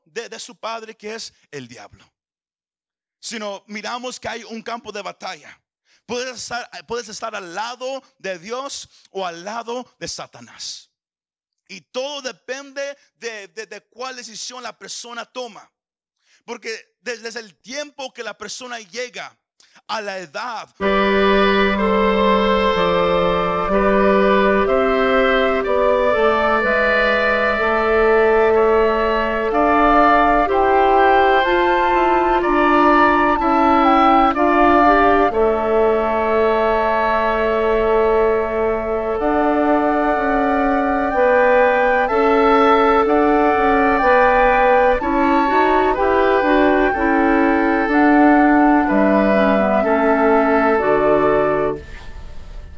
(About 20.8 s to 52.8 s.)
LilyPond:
<<
  \new Staff \with { instrumentName = "flute" } { \time 4/4 \tempo 4 = 62 d''4 c''4 d''2 | e''4 d''4 e''2~ | e''4 f''4 g''4 a''4 | ais''4 a''8 g''8 f''4 e''4~ |
e''2. fis''4~ | fis''4 g''4 a''4 fis''4 | g''4 a''4 g''2 | fis''4 e''2 d''4 | }
  \new Staff \with { instrumentName = "oboe" } { \time 4/4 b'4 c''2 b'4 | c''4 d''2. | cis''4 d''4 c''2 | d''4 e''4 d''4 cis''4~ |
cis''2. d''4~ | d''2 e''4 d''4~ | d''4 cis''4 b'4 a'4~ | a'4 b'4 a'2 | }
  \new Staff \with { instrumentName = "clarinet" } { \time 4/4 g'4 a'2 g'4~ | g'4. a'8 b'4 a'4~ | a'2 g'4 f'4~ | f'4 e'4 f'8 g'8 a'4~ |
a'1~ | a'4 b'4 a'2 | b'4 e'8 fis'8 g'8 fis'8 e'4 | d'4. cis'16 b16 cis'4 fis'4 | }
  \new Staff \with { instrumentName = "bassoon" } { \time 4/4 g2 f4 g4 | c'4 b8 a8 gis4 a4~ | a4 d'4 e'4 f'8 e'8 | d'4 cis'4 d'4 a4~ |
a2. d'4 | cis'4 b4 cis'4 d'8 cis'8 | b4 cis'8 dis'8 e'8 d'8 cis'4 | d'4 g4 a4 d4 | }
>>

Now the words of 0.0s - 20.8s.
de, de su padre que es el diablo. Sino miramos que hay un campo de batalla. Puedes estar, puedes estar al lado de Dios o al lado de Satanás. Y todo depende de, de- de cuál decisión la persona toma. Porque desde, el tiempo que la persona llega a la edad